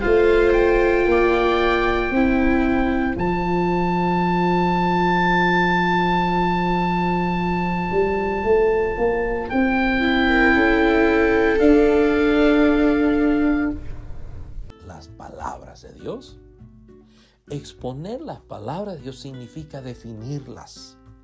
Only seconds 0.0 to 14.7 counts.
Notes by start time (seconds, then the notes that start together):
0.00 A3 F4 C5 F5
0.52 G5
1.05 A#3 D5
2.10 C4 E4 C5
3.16 F3 F4 A5
7.91 G3
8.43 A3
8.97 A#3
9.49 C4 G5
10.00 E4
10.27 A#4
10.54 C#4 A4
11.59 D4 F5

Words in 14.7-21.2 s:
las palabras de Dios? Exponer las palabras de Dios significa definirlas,